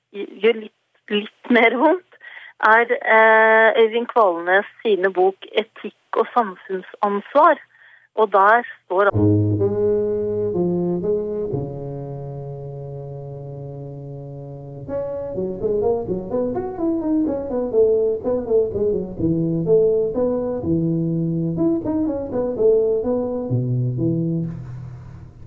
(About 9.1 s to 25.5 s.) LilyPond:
\new Staff \with { instrumentName = "tuba" } { \time 4/4 \tempo 4 = 125 gis,4 gis2 f4 | gis4 cis2.~ | cis1 | cis'4 fis8 gis8 ais8 fis8 b8 fis'8 |
e'8 dis'8 cis'8 b8 a4 b8 a8 | gis8 fis8 e4 a4 b4 | e2 e'8 dis'8 cis'8 b8 | a4 b4 b,4 e4 | }